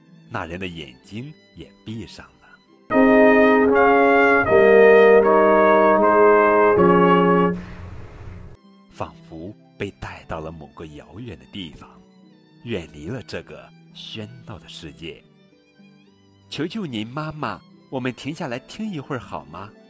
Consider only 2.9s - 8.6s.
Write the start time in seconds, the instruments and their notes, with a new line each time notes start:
2.90 tuba C4, trombone D#4, horn G#4, trumpet D#5
3.67 tuba C#4, trombone C#4
3.74 trumpet F5
4.45 tuba G3, trombone A#3, horn A#4, trumpet D#5
5.23 trombone D#4, trumpet C#5
5.96 tuba G#3, horn G#4, trumpet C5
6.76 tuba F3, trombone C#4, trumpet C#5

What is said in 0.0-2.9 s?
那人的眼睛也闭上了，